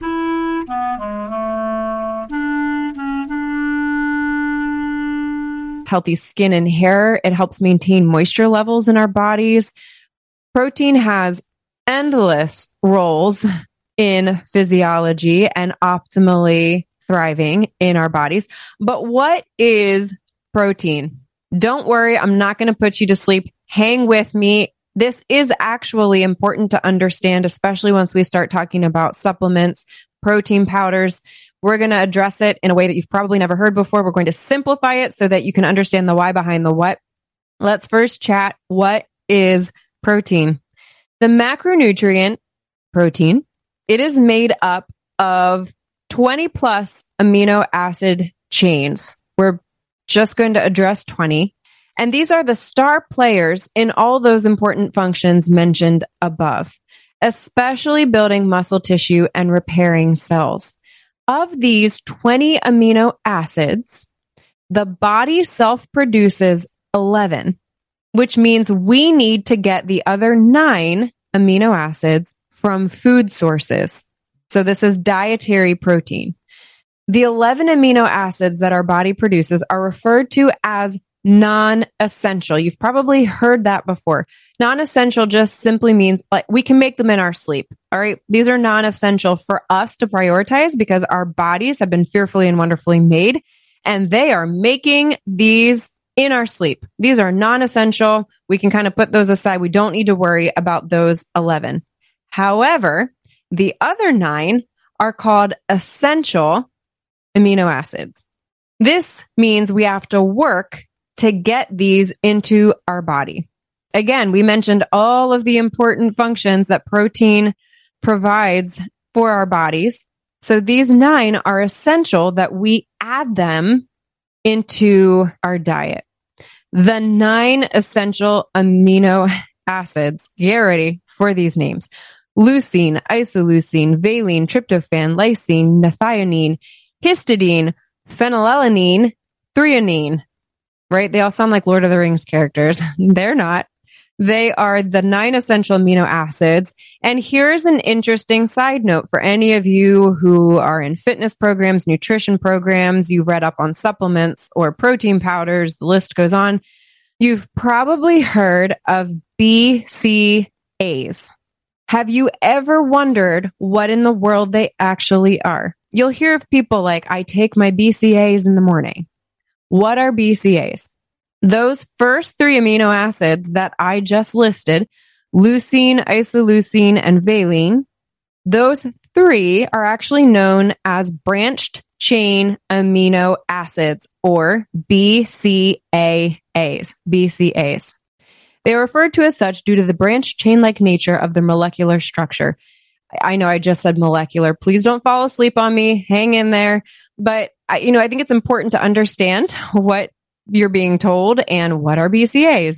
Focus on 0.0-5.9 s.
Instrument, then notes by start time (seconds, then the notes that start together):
clarinet
0.01 E4
0.66 B3
0.98 G#3
1.29 A3
2.29 D4
2.94 C#4
3.27 D4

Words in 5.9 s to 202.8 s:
healthy skin and hair. It helps maintain moisture levels in our bodies. Protein has endless roles in physiology and optimally thriving in our bodies. But what is protein? Don't worry, I'm not going to put you to sleep. Hang with me. This is actually important to understand, especially once we start talking about supplements, protein powders. We're going to address it in a way that you've probably never heard before. We're going to simplify it so that you can understand the why behind the what. Let's first chat. What is protein? The macronutrient protein, it is made up of 20 plus amino acid chains. We're just going to address 20. And these are the star players in all those important functions mentioned above, especially building muscle tissue and repairing cells. Of these 20 amino acids, the body self produces 11, which means we need to get the other nine amino acids from food sources. So this is dietary protein. The 11 amino acids that our body produces are referred to as non-essential. You've probably heard that before. Non-essential just simply means like we can make them in our sleep. All right. These are non-essential for us to prioritize because our bodies have been fearfully and wonderfully made and they are making these in our sleep. These are non-essential. We can kind of put those aside. We don't need to worry about those 11. However, the other nine are called essential amino acids. This means we have to work to get these into our body. Again, we mentioned all of the important functions that protein provides for our bodies. So these nine are essential that we add them into our diet. The nine essential amino acids, get ready for these names leucine, isoleucine, valine, tryptophan, lysine, methionine, histidine, phenylalanine, threonine. Right? They all sound like Lord of the Rings characters. They're not. They are the nine essential amino acids. And here's an interesting side note for any of you who are in fitness programs, nutrition programs, you've read up on supplements or protein powders, the list goes on. You've probably heard of BCAs. Have you ever wondered what in the world they actually are? You'll hear of people like, I take my BCAs in the morning. What are BCAs? Those first three amino acids that I just listed, leucine, isoleucine, and valine, those three are actually known as branched chain amino acids or BCAAs. BCAs. They are referred to as such due to the branched chain like nature of their molecular structure. I know I just said molecular. Please don't fall asleep on me. Hang in there. But I, you know, I think it's important to understand what you're being told and what are BCAs.